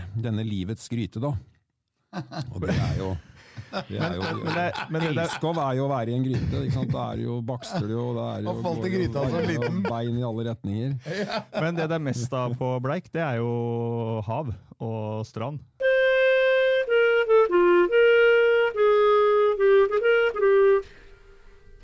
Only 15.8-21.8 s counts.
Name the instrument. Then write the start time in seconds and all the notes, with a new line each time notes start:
clarinet
15.80 C5
16.87 A#4
17.26 A4
17.49 F4
17.88 A#4
18.74 G#4
19.56 G4
19.89 G#4
20.00 A#4
20.34 G4 G#4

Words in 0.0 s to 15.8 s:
denne livets gryte, da. Og det er jo det er jo, men det- men det- det- Elskov er jo å være i en gryte. Ikke sant? Da er det jo bakster det jo, da er det jo Og falt i går gryta som bein liten. Bein i alle retninger. Men det det er mest av på Bleik, det er jo hav og strand.